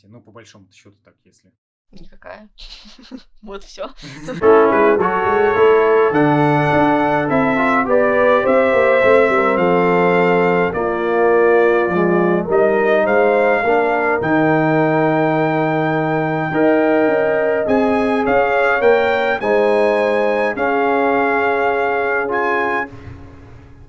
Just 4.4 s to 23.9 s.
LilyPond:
<<
  \new Staff \with { instrumentName = "trumpet" } { \time 4/4 \tempo 4 = 104 a'8 b'8 cis''2 fis''4~ | fis''4 e''4 d''4 e''4~ | e''4 f''2 d''4~ | d''2 dis''4 f''4~ |
f''4 g''2.~ | g''2. gis''4 | f''4 g''4 gis''2 | f''2. gis''4 | }
  \new Staff \with { instrumentName = "horn" } { \time 4/4 e'4 a'2.~ | a'2 b'4 c''4~ | c''8 ais'8 a'2 f'4~ | f'2 ais'4 c''4 |
ais'1~ | ais'4 dis''2. | cis''2 c''2 | gis'1 | }
  \new Staff \with { instrumentName = "trombone" } { \time 4/4 cis'4 fis'4 e'4 d'4~ | d'4 e'8 f'8 g'2 | c'2. ais4~ | ais4 gis4 dis'2 |
d'4 dis'2.~ | dis'4 ais'2 gis'4~ | gis'4 ais'4 dis'2 | cis'2. f'4 | }
  \new Staff \with { instrumentName = "tuba" } { \time 4/4 a8 gis8 fis8 gis8 a4 d4 | d'4 c'4 b4 c'8 ais8 | a8 g8 f2 ais4~ | ais4 f4 g4 gis4 |
ais4 dis2.~ | dis4 dis'4 cis'4 c'4 | cis'4 ais4 gis2 | cis'1 | }
>>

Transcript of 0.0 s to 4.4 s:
Ну, по большому счету так, если. Никакая. Вот все.